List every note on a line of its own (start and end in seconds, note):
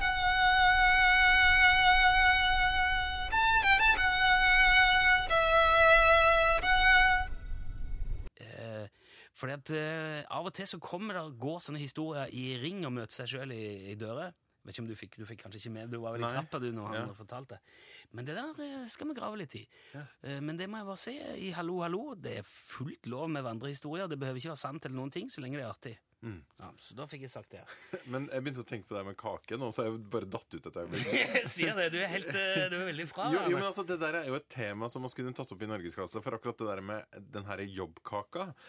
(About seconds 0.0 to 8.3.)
0.00 3.30 F#5
3.31 3.63 A5
3.63 3.79 G5
3.79 3.95 A5
3.97 5.28 F#5
5.29 6.61 E5
6.61 7.27 F#5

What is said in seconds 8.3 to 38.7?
Eh, fordi at av og til så kommer det og går sånne historier i ring og møter seg sjøl i, i døra. Vet ikke om Du fikk du fikk kanskje ikke med, du var vel i Nei. trappa du når han Ja. fortalte. Men det der eh, skal vi grave litt i. Eh, Men det må jeg bare si, i Hallo, hallo, det er fullt lov med vandrehistorier. Det behøver ikke være sant eller noen ting, så lenge det er artig. Mm. Ja, så da fikk jeg sagt det. Men jeg begynte å tenke på det med kake nå, så jeg bare datt ut et øyeblikk. Sier det, du er helt eh, Du er veldig fra Jo, jo, men altså, Det der er jo et tema som man skulle tatt opp i norgesklasse. For akkurat det der med den her jobbkaka